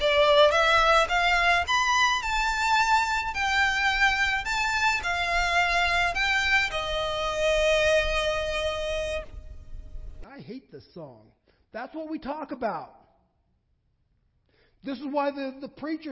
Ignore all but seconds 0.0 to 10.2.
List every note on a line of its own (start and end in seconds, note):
0.00 0.51 D5
0.51 1.07 E5
1.08 1.64 F5
1.67 2.22 B5
2.22 3.34 A5
3.34 4.45 G5
4.45 5.01 A5
5.03 6.14 F5
6.14 6.70 G5
6.70 9.23 D#5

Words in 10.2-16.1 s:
I hate this song. That's what we talk about. This is why the, the preacher